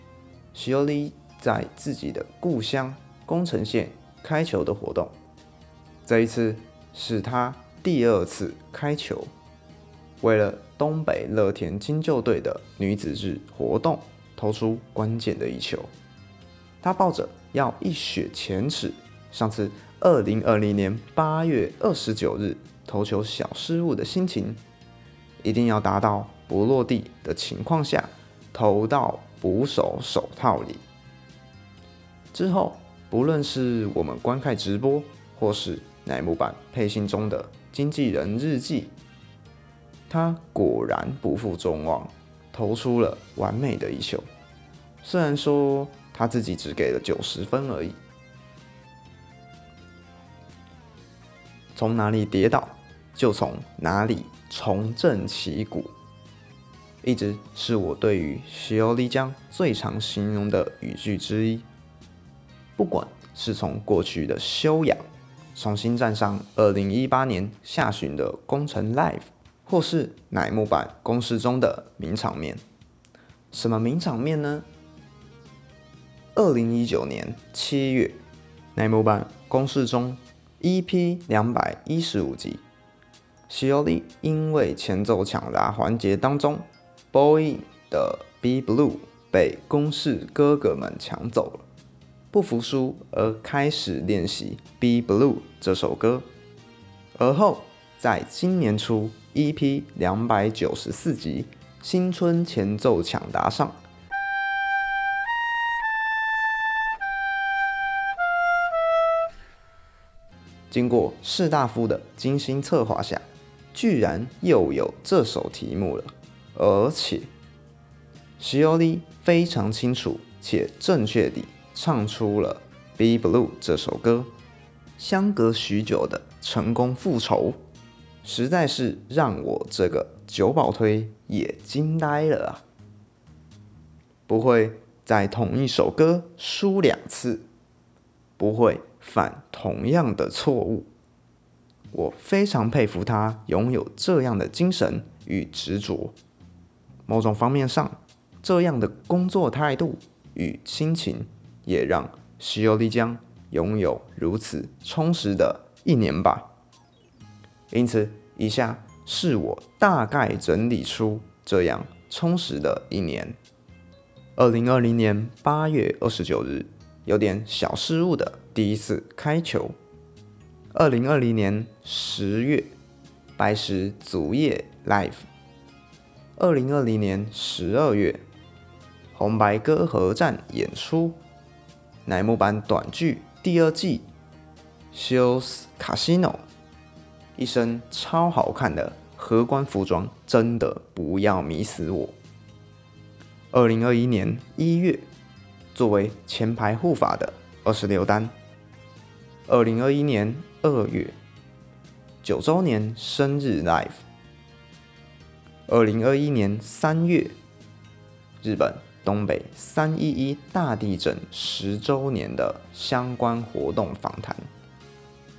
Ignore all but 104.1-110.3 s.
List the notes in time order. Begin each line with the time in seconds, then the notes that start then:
104.10 G5
105.25 A#5
105.81 A5
106.99 G5
108.16 F5
108.70 E5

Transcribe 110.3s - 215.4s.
经过士大夫的精心策划下，居然又有这首题目了，而且石欧利非常清楚且正确地唱出了《Be Blue》这首歌，相隔许久的成功复仇。实在是让我这个九保推也惊呆了啊！不会在同一首歌输两次，不会犯同样的错误。我非常佩服他拥有这样的精神与执着。某种方面上，这样的工作态度与心情，也让石油丽江拥有如此充实的一年吧。因此，以下是我大概整理出这样充实的一年。二零二零年八月二十九日，有点小失误的第一次开球。二零二零年十月，白石足业 Live。二零二零年十二月，红白歌合战演出，乃木坂短剧第二季，Shows Casino，一身超好看的荷官服装，真的不要迷死我。二零二一年一月，作为前排护法的二十六单。二零二一年二月，九周年生日 live。二零二一年三月，日本东北三一一大地震十周年的相关活动访谈。